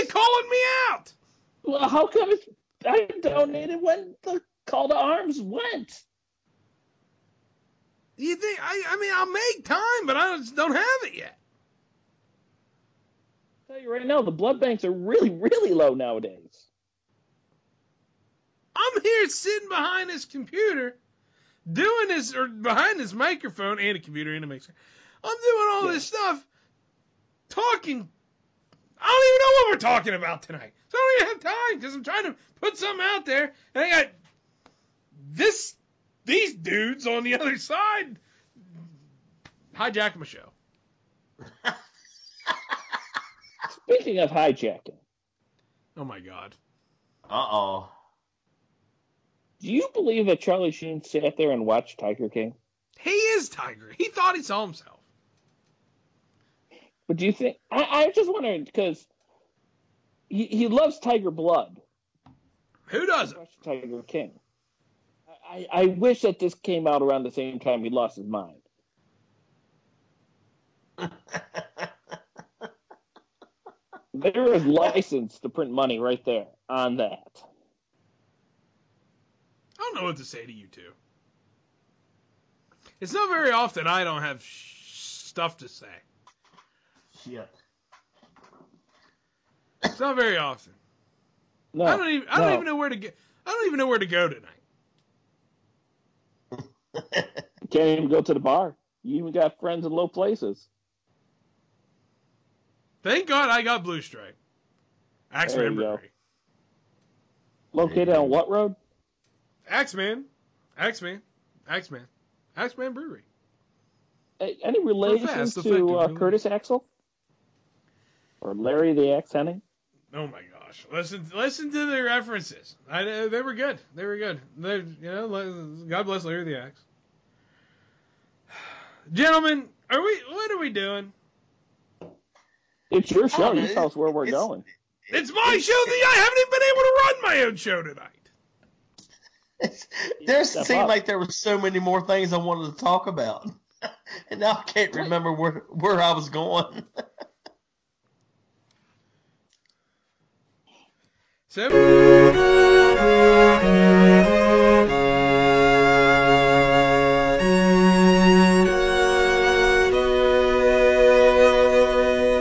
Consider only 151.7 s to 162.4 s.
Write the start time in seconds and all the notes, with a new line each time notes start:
151.70 C#3 F4 G#4 C#5
152.31 A#3 F#4 C#5 F#5
152.95 G#3 G#4 F5
153.60 F#3 A#4 D#5
154.22 G#3 G#4 C5
154.86 C#3 C#5 F5
157.38 F#3 F#4 A#5
158.65 A#3 F#5
159.90 B3 B4 D#5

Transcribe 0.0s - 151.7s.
you calling me out? Well, how come it's, I donated when the call to arms went? You think I? I mean, I'll make time, but I just don't have it yet. I'll tell you right now, the blood banks are really, really low nowadays. I'm here sitting behind this computer, doing this, or behind this microphone and a computer and a mixer. I'm doing all Yeah. this stuff, talking. I don't even know what we're talking about tonight. So I don't even have time because I'm trying to put something out there, and I got this, these dudes on the other side hijacking my show. Speaking of hijacking, Oh my god. Uh oh. do you believe that Charlie Sheen sat there and watched Tiger King? He is Tiger. He thought he saw himself. But do you think? I, I just wondering because he, he loves Tiger Blood. Who doesn't? Tiger King. I, I wish that this came out around the same time he lost his mind. There is license to print money right there on that. I don't know what to say to you two. It's not very often I don't have sh- stuff to say. Shit. It's not very often. No, I don't even I don't even know where to go. I don't even know where to go tonight. You can't even go to the bar. You even got friends in low places. Thank God I got Blue Stripe. There Axeman you go. Brewery. Located on what road? Axeman. Axeman. Axeman. Axeman Brewery. Hey, any relation fast, to uh. Curtis Axel or Larry the Axe Henning? Oh my gosh! Listen, listen to the references. I, uh, they were good. They were good. They, you know, God bless Larry the Axe. Gentlemen, are we? What are we doing? It's your show. Oh, You tell us where we're it's- going. It's my show. The I haven't even been able to run my own show tonight. There seemed up. like there were so many more things I wanted to talk about, and now I can't remember where where I was going. So